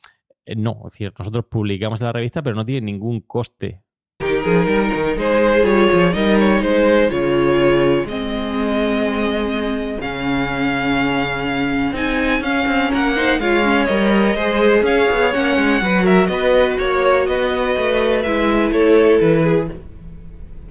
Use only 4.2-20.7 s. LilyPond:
<<
  \new Staff \with { instrumentName = "violin" } { \time 4/4 \tempo 4 = 124 ais'2 c''4 cis''4 | dis''8 cis''8 c''4 cis''2 | dis''1 | f''1 |
gis''4 f''4 fis''4 f''4 | dis''2 f''4 fis''4~ | fis''8 e''8 dis''4 cis''4 dis''4~ | dis''4 e''4 cis''4 b'4 | }
  \new Staff \with { instrumentName = "violin" } { \time 4/4 g'8 gis'8 ais'4 gis'2 | ais'4 gis'2.~ | gis'1~ | gis'1~ |
gis'2 ais'8 c''8 cis''4~ | cis''4 c''4 cis''2 | b'8 ais'8 b'4 cis''4 b'4~ | b'2 a'4. gis'8 | }
  \new Staff \with { instrumentName = "viola" } { \time 4/4 dis'2. f'4 | dis'2 f'2 | c'1 | cis'1 |
dis'4 cis'4. dis'8 f'8 cis'8 | ais'4 gis'2 cis'4 | fis'1~ | fis'4 e'2. | }
  \new Staff \with { instrumentName = "cello" } { \time 4/4 dis8 f8 g8 dis8 gis4 g8 f8 | g4 gis4 cis2 | gis1 | cis1 |
c'4 cis'8 c'8 ais4 gis4 | g4 gis4 cis'8 b8 ais8 gis8 | fis4 b4 ais4 b4 | a4 gis4 a4 e4 | }
>>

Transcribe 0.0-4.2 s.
Eh, no, es decir, nosotros publicamos en la revista, pero no tiene ningún coste